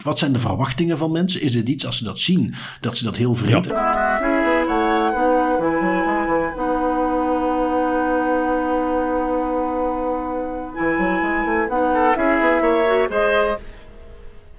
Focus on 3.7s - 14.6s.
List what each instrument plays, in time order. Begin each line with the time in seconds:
3.70 bassoon G#3, clarinet B3, oboe E4, flute E5
3.95 oboe F#4
4.19 bassoon C#4, clarinet E4, oboe G#4
4.43 bassoon B3
4.66 bassoon A3, oboe C#5, flute F#5
5.12 bassoon B3, clarinet D#4, oboe B4
5.58 bassoon E3, clarinet E4, flute G#5
5.80 bassoon F#3
6.05 bassoon G#3
6.26 bassoon E3
6.53 bassoon B3, clarinet D#4, flute F#5
10.74 bassoon E3, clarinet E4, flute G#5
10.98 bassoon F#3
11.21 bassoon G#3
11.44 bassoon A3
11.68 bassoon B3, clarinet D#4, flute F#5
11.93 oboe A4
12.14 bassoon C#4, clarinet E4, oboe G#4, flute E5
12.40 bassoon B3
12.60 bassoon A#3, oboe C#5
12.86 clarinet F#4
13.08 bassoon G#3, clarinet G#4, oboe C5, flute D#5